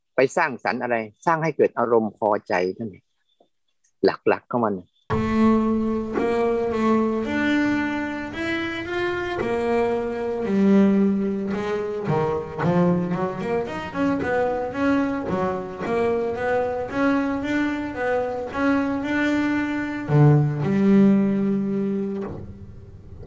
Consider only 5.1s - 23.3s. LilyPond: \new Staff \with { instrumentName = "double bass" } { \time 4/4 \tempo 4 = 112 a2 ais4 a4 | d'2 e'4 f'4 | ais2 g2 | gis4 dis4 f4 fis8 ais8 |
dis'8 cis'8 b4 cis'4 fis4 | ais4 b4 cis'4 d'4 | b4 cis'4 d'2 | d4 g2. | }